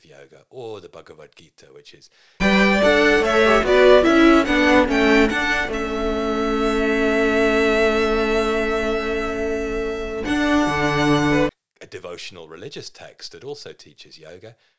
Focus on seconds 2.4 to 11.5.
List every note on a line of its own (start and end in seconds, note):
2.40 2.81 G3
2.40 2.79 B4
2.40 3.22 D5
2.40 2.81 G5
2.82 3.20 D4
2.82 3.44 A4
2.82 3.24 F#5
3.20 3.61 A3
3.20 3.63 C#5
3.20 3.65 E5
3.45 3.64 G4
3.63 4.05 B3
3.63 4.02 F#4
3.63 4.05 B4
3.63 4.03 D5
4.02 4.47 C#4
4.02 4.43 E4
4.02 11.29 A4
4.02 4.44 E5
4.44 4.88 B3
4.44 4.87 D4
4.44 4.86 F#5
4.87 5.30 A3
4.87 5.28 C#4
4.87 5.28 G5
5.28 5.70 D4
5.28 5.68 D4
5.28 5.70 F#5
5.68 10.23 A3
5.68 10.24 C#4
5.68 10.24 E5
10.24 11.48 D4
10.24 10.67 D4
10.24 11.48 F#5
10.67 11.49 D3
11.31 11.49 B4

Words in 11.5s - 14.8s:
a devotional religious text that also teaches yoga,